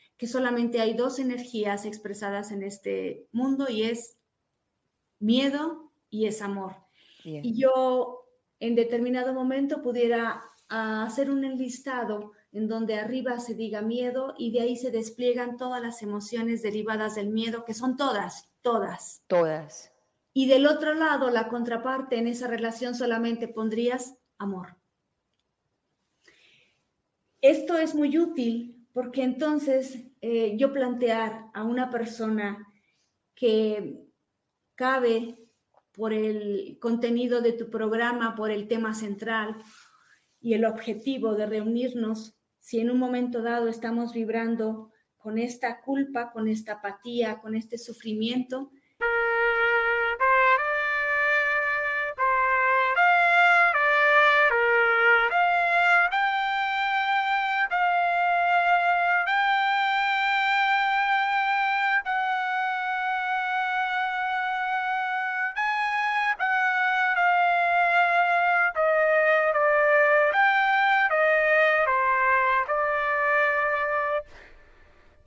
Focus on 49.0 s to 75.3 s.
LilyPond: \new Staff \with { instrumentName = "trumpet" } { \time 4/4 \tempo 4 = 76 ais'4. c''8 d''2 | c''4 f''4 d''4 ais'4 | f''4 g''2 f''4~ | f''4 g''2.~ |
g''8 fis''2.~ fis''8~ | fis''4 gis''4 fis''4 f''4~ | f''4 dis''4 d''4 g''4 | dis''4 c''4 d''2 | }